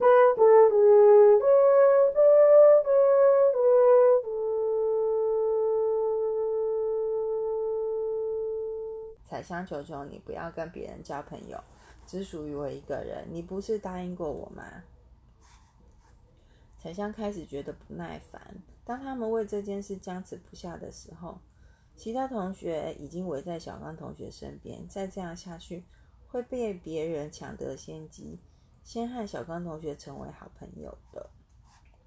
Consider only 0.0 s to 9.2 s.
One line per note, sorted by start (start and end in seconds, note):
0.00 0.36 B4
0.37 0.70 A4
0.70 1.40 G#4
1.40 2.11 C#5
2.14 2.84 D5
2.84 3.53 C#5
3.53 4.23 B4
4.23 9.17 A4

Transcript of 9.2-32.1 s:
彩香，求求你不要跟别人交朋友。只属于我一个人，你不是答应过我吗？彩香开始觉得不耐烦。当他们为这件事僵持不下的时候，其他同学已经围在小刚同学身边。再这样下去，会被别人抢得先机，先和小刚同学成为好朋友的。